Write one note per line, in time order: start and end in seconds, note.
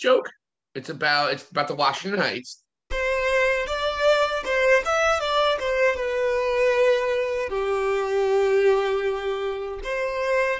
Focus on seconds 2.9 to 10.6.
2.91 3.66 C5
3.66 4.43 D5
4.44 4.83 C5
4.85 5.19 E5
5.19 5.58 D5
5.59 5.96 C5
5.96 7.49 B4
7.49 9.80 G4
9.83 10.60 C5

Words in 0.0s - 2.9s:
joke? It's about it's about the Washington Heights.